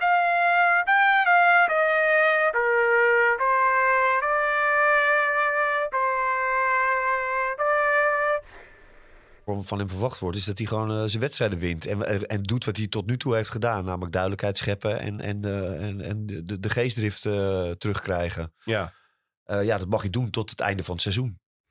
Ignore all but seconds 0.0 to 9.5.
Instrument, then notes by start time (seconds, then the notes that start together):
trumpet
0.00 F5
0.86 G5
1.25 F5
1.68 D#5
2.54 A#4
3.39 C5
4.21 D5
5.92 C5
7.57 D5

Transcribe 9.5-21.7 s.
van hem verwacht wordt, is dat hij gewoon eh, zijn wedstrijden wint. En, en, en doet wat hij tot nu toe heeft gedaan. Namelijk duidelijkheid scheppen en, en, eh, en, en de, de- geestdrift eh, terugkrijgen. Ja. Eh, ja, dat mag hij doen tot het einde van het seizoen.